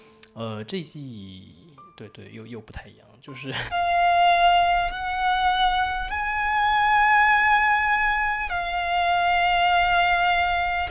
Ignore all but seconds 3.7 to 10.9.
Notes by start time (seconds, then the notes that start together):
3.70 F5
4.90 F#5
6.10 G#5
8.49 F5